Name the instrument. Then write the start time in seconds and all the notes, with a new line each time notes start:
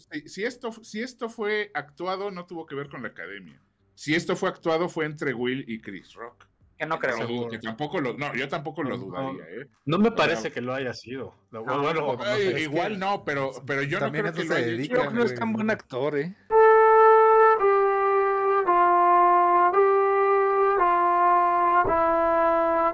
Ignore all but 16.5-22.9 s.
trombone
16.50 A4
17.59 G4
18.66 F4
19.72 G4
20.78 F4
21.87 E4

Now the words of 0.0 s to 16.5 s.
Si, si, esto, si esto fue actuado, no tuvo que ver con la academia. Si esto fue actuado, fue entre Will y Chris Rock. Que no creo. No, que tampoco lo, no, yo tampoco lo dudaría, ¿eh? No me parece que lo haya sido. bueno, igual no, pero, pero yo no creo que lo haya hecho. Yo creo que no es tan buen actor, ¿eh?